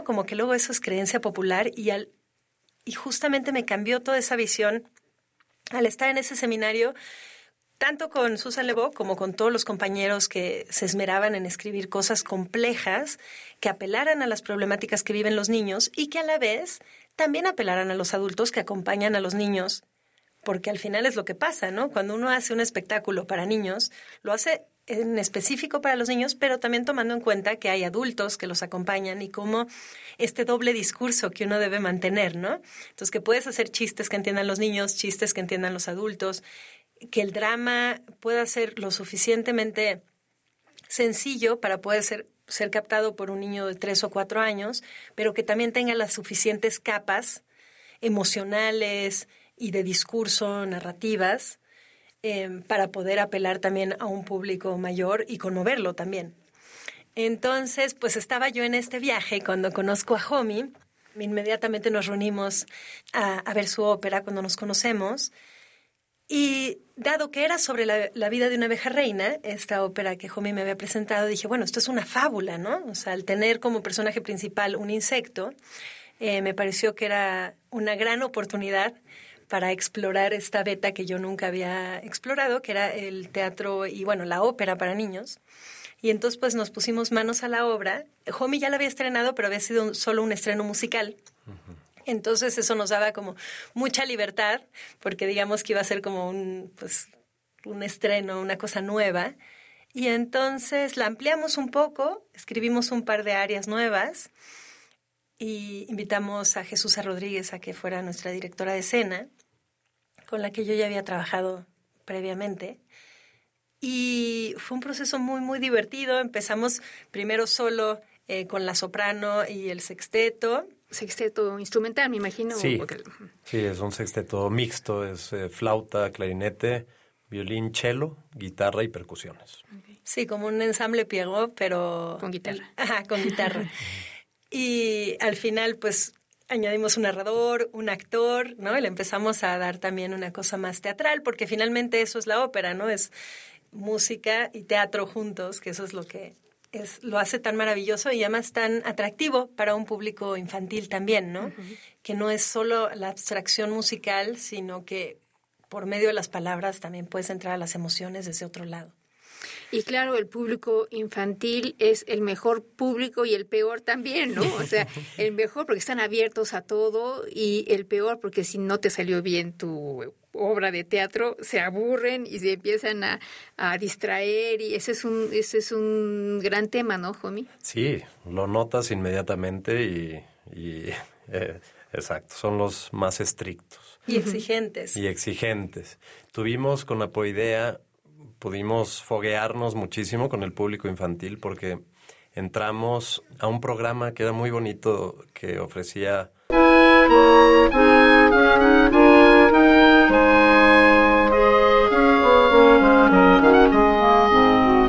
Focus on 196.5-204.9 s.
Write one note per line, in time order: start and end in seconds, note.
196.50 197.08 E4
196.50 197.72 E4
196.50 197.10 B4
196.50 197.09 G#5
197.08 197.69 A#3
197.08 197.71 C#5
197.08 197.69 A#5
197.70 198.32 C4
197.70 198.32 D#4
197.70 198.92 G#4
197.70 198.30 G#5
198.30 198.60 C#4
198.30 198.91 C#4
198.30 198.59 F5
198.59 198.90 D#4
198.59 198.89 F#5
198.90 199.50 D4
198.90 199.50 F4
198.90 200.08 A#4
198.90 199.52 G#5
199.50 201.30 D#4
199.50 200.08 D#4
199.50 200.12 G5
200.08 201.88 G#3
200.08 201.88 C5
200.08 201.31 G#5
201.31 202.50 G#4
201.31 201.90 D#5
201.90 202.20 C#4
201.90 202.79 C#5
201.90 203.10 F5
202.22 202.50 B3
202.50 202.80 A#3
202.50 203.98 C#4
202.79 203.10 G#3
202.79 203.09 C5
203.10 203.40 F#3
203.10 203.40 A#4
203.10 203.42 D#5
203.40 203.70 D#3
203.40 203.70 F#4
203.40 203.52 F5
203.52 203.67 F#5
203.70 204.30 G#3
203.70 204.60 G#4
203.70 204.89 D#5
203.98 204.28 A#3
204.30 204.89 G#2
204.30 204.89 C4
204.62 204.89 F#4